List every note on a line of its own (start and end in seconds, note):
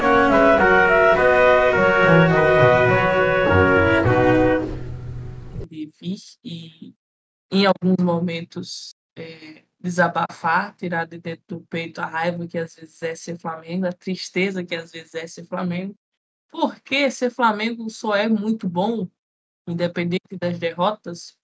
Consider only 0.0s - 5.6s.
0.00 0.29 A#3
0.00 0.58 C#4
0.00 0.29 C#5
0.00 0.29 F#5
0.29 0.57 G#3
0.29 0.59 B4
0.29 0.58 E5
0.57 1.15 F#3
0.57 3.76 F#4
0.57 1.15 A#4
0.57 0.87 F#5
0.88 1.16 E5
1.15 1.75 B3
1.15 1.72 B4
1.15 1.74 D#5
1.72 2.04 F#3
1.72 2.30 A#4
1.72 2.30 C#5
2.06 2.31 E3
2.30 2.59 D#3
2.30 3.49 B4
2.30 2.87 D#5
2.59 2.88 B2
2.88 3.46 F#3
2.88 4.04 C#5
3.48 4.04 F#2
3.48 4.04 A#4
3.76 4.05 E4
4.04 4.62 B2
4.04 4.64 D#4
4.04 4.62 F#4
4.04 4.62 B4